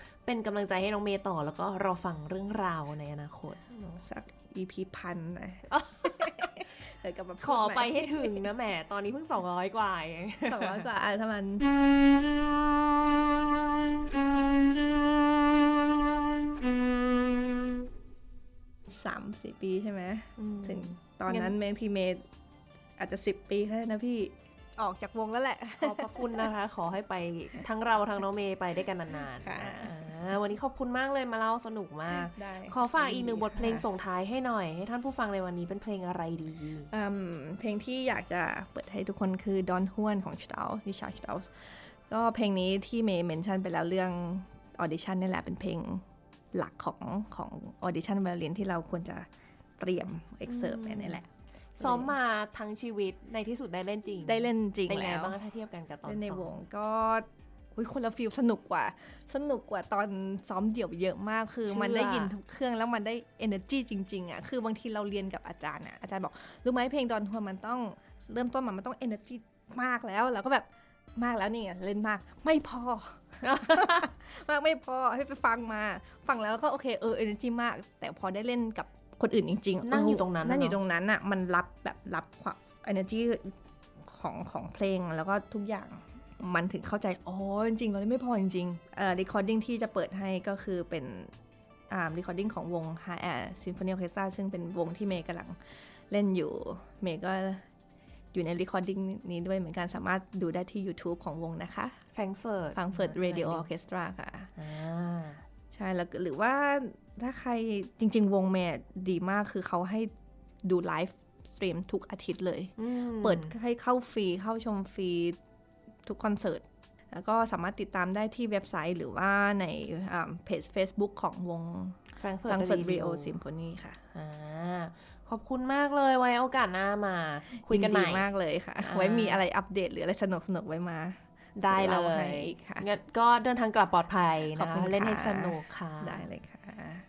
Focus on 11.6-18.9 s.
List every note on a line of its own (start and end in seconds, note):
11.60 12.21 C#4
12.21 14.09 D4
14.13 14.75 C#4
14.75 16.61 D4
16.61 17.86 B3